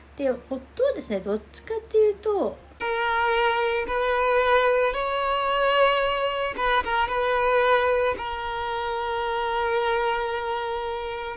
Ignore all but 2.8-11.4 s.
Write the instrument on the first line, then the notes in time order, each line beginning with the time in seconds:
violin
2.80 A#4
3.87 B4
4.93 C#5
6.56 B4
6.84 A#4
7.08 B4
8.17 A#4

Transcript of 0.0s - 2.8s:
で夫はですねどっちかっていうと